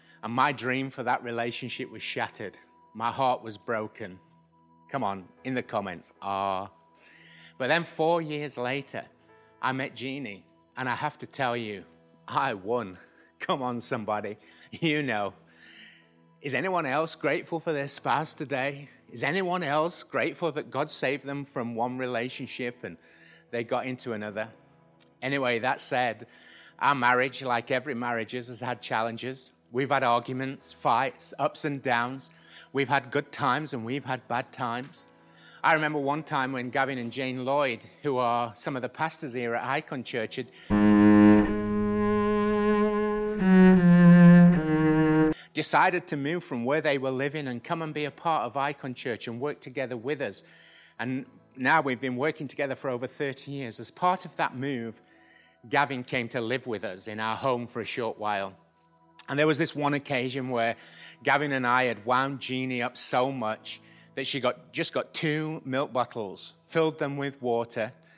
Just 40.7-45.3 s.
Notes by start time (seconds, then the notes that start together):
40.70 G#2
41.47 G#3
43.40 F#3
43.77 F3
44.55 D#3